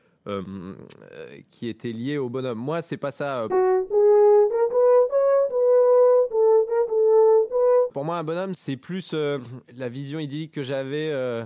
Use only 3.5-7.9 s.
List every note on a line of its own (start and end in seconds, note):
3.50 3.88 F#4
3.90 4.50 G#4
4.50 4.70 A#4
4.71 5.09 B4
5.09 5.49 C#5
5.49 6.29 B4
6.31 6.67 A4
6.67 6.87 A#4
6.88 7.48 A4
7.50 7.90 B4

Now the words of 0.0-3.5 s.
euh, qui était lié au bonhomme. Moi, c'est pas ça.